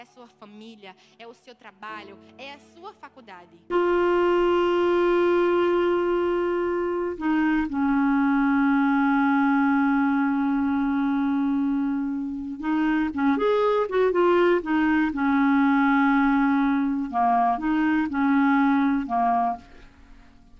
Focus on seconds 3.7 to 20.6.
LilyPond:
\new Staff \with { instrumentName = "clarinet" } { \time 4/4 \tempo 4 = 121 f'1~ | f'2. dis'4 | cis'1~ | cis'1~ |
cis'2 dis'4 cis'8 gis'8~ | gis'8 fis'8 f'4 dis'4 cis'4~ | cis'2. ais4 | dis'4 cis'2 ais4 | }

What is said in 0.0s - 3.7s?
a sua família, é o seu trabalho, é a sua faculdade.